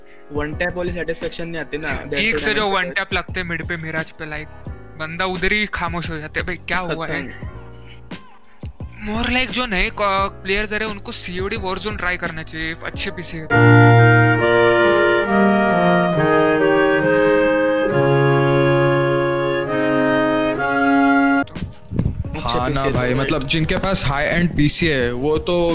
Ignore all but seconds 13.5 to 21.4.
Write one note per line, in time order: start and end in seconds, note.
13.50 14.38 A#2
13.50 13.95 D4
13.50 16.11 A#4
13.50 14.38 F5
13.95 14.38 D#4
14.38 14.83 A#3
14.38 15.25 F4
14.38 15.28 D5
14.83 15.26 G#3
15.25 15.70 G3
15.25 16.13 A#3
15.25 16.59 D#5
15.70 16.14 F3
16.15 17.02 D#3
16.15 17.90 D#4
16.15 16.60 G#4
16.59 17.04 G4
16.59 17.01 C#5
17.01 17.90 G#3
17.01 21.43 G#4
17.01 17.90 C5
17.90 19.67 C#3
17.90 19.66 F4
17.90 19.66 C#5
19.66 20.55 C4
19.66 20.56 D#4
19.66 20.54 D#5
20.56 21.43 C#4
20.56 21.43 F5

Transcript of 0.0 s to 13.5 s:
वन टैप वाली सेटिस्फेक्शन नहीं आती ना ठीक से जो वन टैप लगते मिड पे मिराज पे लाइक बंदा उधर ही खामोश हो जाते हैं। भाई क्या हुआ है? मोर लाइक जो नए प्लेयर्स है उनको सीओडी वॉरजोन ट्राई करना चाहिए अच्छे पीसी है